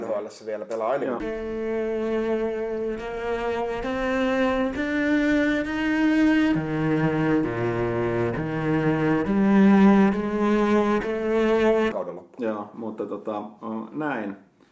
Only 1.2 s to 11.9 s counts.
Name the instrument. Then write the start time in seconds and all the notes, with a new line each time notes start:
cello
1.20 A3
2.98 A#3
3.83 C4
4.75 D4
5.65 D#4
6.54 D#3
7.44 A#2
8.36 D#3
9.25 G3
10.12 G#3
11.02 A3